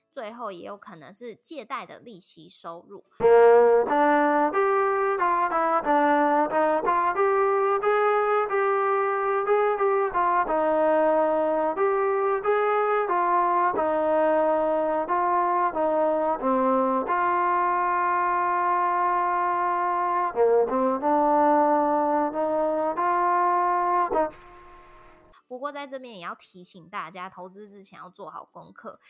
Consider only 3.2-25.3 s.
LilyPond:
\new Staff \with { instrumentName = "trombone" } { \time 4/4 \tempo 4 = 91 ais4 d'4 g'4 f'8 e'8 | d'4 dis'8 f'8 g'4 gis'4 | g'4. gis'8 g'8 f'8 dis'4~ | dis'4 g'4 gis'4 f'4 |
dis'2 f'4 dis'4 | c'4 f'2.~ | f'2 ais8 c'8 d'4~ | d'4 dis'4 f'4.~ f'16 dis'16 | }